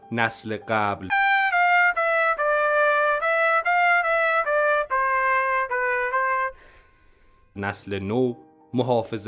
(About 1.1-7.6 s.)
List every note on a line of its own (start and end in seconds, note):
1.10 1.51 G5
1.51 1.93 F5
1.95 2.37 E5
2.37 3.20 D5
3.20 3.62 E5
3.64 4.03 F5
4.03 4.44 E5
4.45 4.87 D5
4.90 5.69 C5
5.69 6.11 B4
6.11 6.53 C5